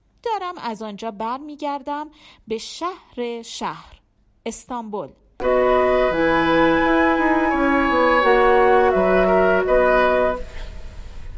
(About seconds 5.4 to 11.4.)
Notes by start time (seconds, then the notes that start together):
5.40 B3 F#4 B4 D#5
6.09 E3 E4 G#5
6.83 E4
7.18 D#4
7.49 C#4 C#5
7.89 B3
8.21 A#3 F#4 F#5
8.90 F#3 B4 E5
9.27 A#4
9.65 B3 B4 D#5